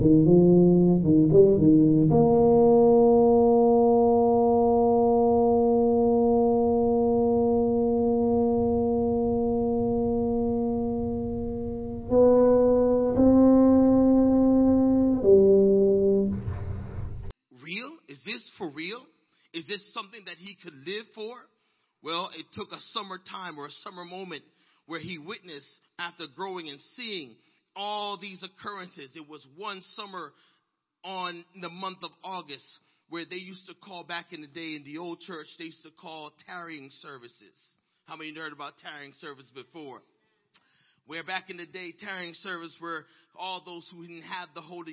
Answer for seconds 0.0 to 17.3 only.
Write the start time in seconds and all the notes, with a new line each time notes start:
0.00 D#3
0.24 F3
1.03 D#3
1.32 G3
1.57 D#3
2.10 A#3
12.10 B3
13.16 C4
15.22 G3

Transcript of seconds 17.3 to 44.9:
real? Is this for real? Is this something that he could live for? Well, it took a summer time or a summer moment where he witnessed after growing and seeing all these occurrences. It was one summer on the month of August where they used to call back in the day in the old church, they used to call tarrying services. How many heard about tarrying service before? Where back in the day, tarrying service where all those who didn't have the Holy